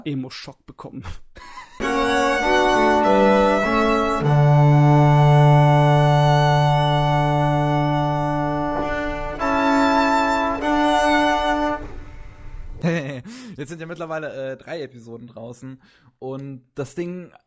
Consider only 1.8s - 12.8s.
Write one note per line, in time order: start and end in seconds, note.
1.80 2.43 A#3
1.80 2.40 C#4
1.80 2.43 C#5
1.80 3.02 F#5
2.40 2.73 B3
2.40 3.62 D4
2.40 3.05 F#4
2.74 3.02 A3
3.02 3.63 G3
3.02 3.64 B4
3.02 4.23 E5
3.63 4.21 A3
3.63 4.25 C#4
3.63 11.82 A4
4.21 8.75 D3
4.21 9.38 D4
4.21 9.38 F#5
8.81 9.38 D4
9.38 10.59 C#4
9.38 10.59 E4
9.38 10.61 A5
10.60 11.81 D4
10.60 11.82 F#5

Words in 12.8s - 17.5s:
Jetzt sind ja mittlerweile äh, drei Episoden draußen und das Ding,